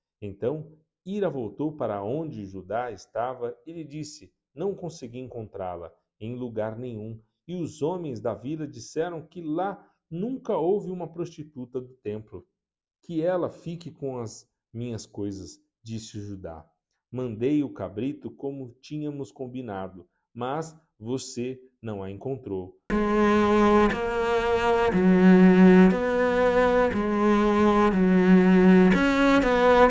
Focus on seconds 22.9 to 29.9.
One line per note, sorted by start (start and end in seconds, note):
22.90 23.90 G#3
23.92 24.92 A#3
24.92 25.91 F#3
25.91 26.91 B3
26.93 27.92 G#3
27.92 28.92 F#3
28.94 29.42 C#4
29.42 29.90 B3